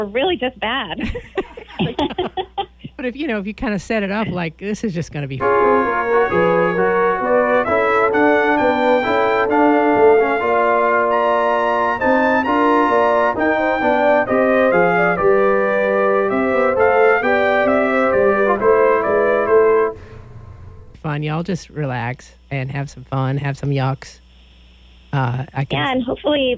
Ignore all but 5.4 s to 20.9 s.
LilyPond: <<
  \new Staff \with { instrumentName = "trumpet" } { \time 4/4 \tempo 4 = 132 cis''1 | d''4 e''4 fis''4 g''4~ | g''4 f''2.~ | f''8 ais''2 a''4 ais''8~ |
ais''4. g''2 dis''8~ | dis''8 f''4 d''2~ d''8 | e''4 f''4 g''4 e''4 | d''4 c''4 d''4 c''4 | }
  \new Staff \with { instrumentName = "horn" } { \time 4/4 gis'4 ais'4 b'4 ais'4 | b'4 a'2 b'4 | a'2. d''4~ | d''2~ d''8 c''4 ais'8~ |
ais'8 d''4 ais'8 c''8 d''4 c''8~ | c''4 d''8 b'2~ b'8 | c''2 d''4. c''8~ | c''8 b'8 c''4 b'4 a'4 | }
  \new Staff \with { instrumentName = "trombone" } { \time 4/4 f'4. fis'8 gis'4 fis'4~ | fis'4 e'4 d'2 | e'4 d'4. cis'8 f'4~ | f'2~ f'8 dis'4 f'8~ |
f'4. dis'4 d'4 g'8~ | g'8 gis'4 g'2~ g'8~ | g'4 a'4 g'2~ | g'8. f'16 e'2. | }
  \new Staff \with { instrumentName = "tuba" } { \time 4/4 cis'8 c'8 ais4 f4 fis4 | b4 cis'4 d'4 b4 | cis'4 d'4 a4 ais4~ | ais2~ ais8 c'4 d'8~ |
d'8 ais4 dis'4 b4 c'8~ | c'8 f4 g2~ g8 | c'8 b8 a4 b4 c'4 | g4 a4 gis4 a4 | }
>>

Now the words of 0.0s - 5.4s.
we're really just bad. but if you know if you kind of set it up like this is just going to be